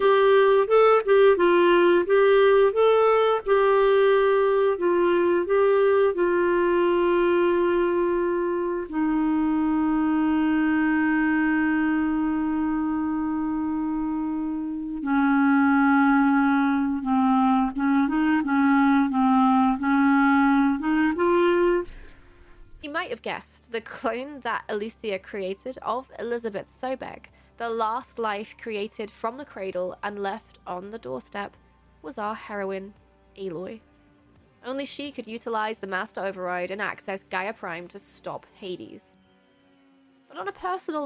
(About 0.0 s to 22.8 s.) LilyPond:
\new Staff \with { instrumentName = "clarinet" } { \time 4/4 \tempo 4 = 88 g'4 a'8 g'8 f'4 g'4 | a'4 g'2 f'4 | g'4 f'2.~ | f'4 dis'2.~ |
dis'1~ | dis'2 cis'2~ | cis'4 c'4 cis'8 dis'8 cis'4 | c'4 cis'4. dis'8 f'4 | }